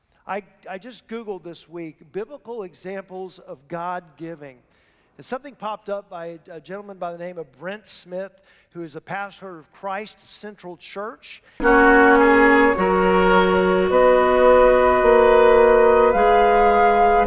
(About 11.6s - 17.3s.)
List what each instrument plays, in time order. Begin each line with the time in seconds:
11.60 bassoon A#3, clarinet C#4, oboe F#4, flute C#5
12.18 oboe G#4
12.74 bassoon F#3, clarinet F#4, oboe A#4
13.89 bassoon B3, oboe B4, flute D#5
15.02 bassoon A#3
16.12 bassoon G#3, clarinet G#4, flute F5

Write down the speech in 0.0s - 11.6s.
I, I just Googled this week biblical examples of God giving. And something popped up by a gentleman by the name of Brent Smith, who is a pastor of Christ Central Church.